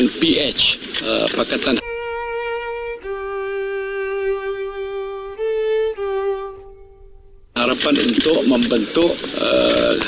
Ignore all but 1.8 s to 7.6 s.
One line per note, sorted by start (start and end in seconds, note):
1.80 2.99 A#4
3.02 5.37 G4
5.37 5.96 A4
5.96 6.55 G4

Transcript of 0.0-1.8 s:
PH uh, Pakatan